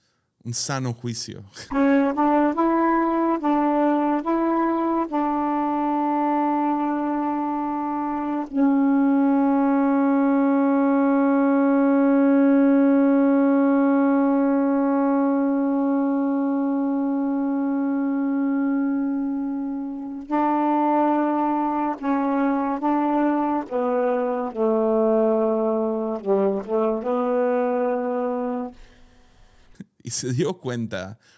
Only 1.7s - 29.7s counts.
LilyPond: \new Staff \with { instrumentName = "saxophone" } { \time 4/4 \tempo 4 = 71 cis'8 d'8 e'4 d'4 e'4 | d'1 | cis'1~ | cis'1~ |
cis'1~ | cis'2 d'2 | cis'4 d'4 b4 a4~ | a4 g8 a8 b2 | }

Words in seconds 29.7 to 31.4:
y se dio cuenta